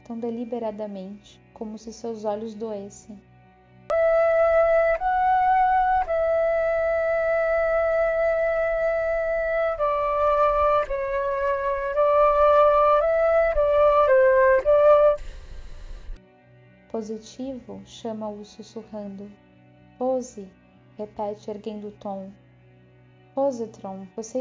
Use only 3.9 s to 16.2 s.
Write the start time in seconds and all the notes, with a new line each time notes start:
3.90 E5
4.98 F#5
6.06 E5
9.78 D5
10.87 C#5
11.94 D5
13.01 E5
13.54 D5
14.07 C5
14.63 D5